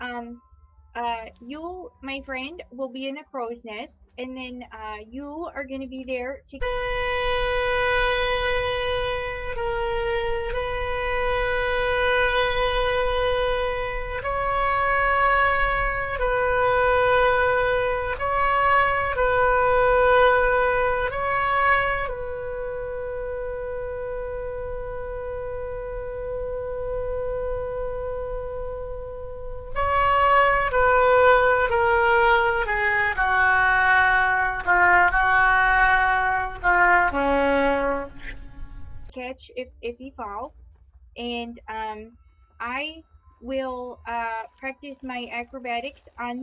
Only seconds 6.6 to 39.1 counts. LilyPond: \new Staff \with { instrumentName = "oboe" } { \time 4/4 \tempo 4 = 61 b'2. ais'4 | b'2.~ b'8. cis''16~ | cis''4.~ cis''16 b'2 cis''16~ | cis''8. b'2 cis''4 b'16~ |
b'1~ | b'2.~ b'8 cis''8~ | cis''8 b'4 ais'4 gis'8 fis'4~ | fis'8 f'8 fis'4. f'8 cis'4 | }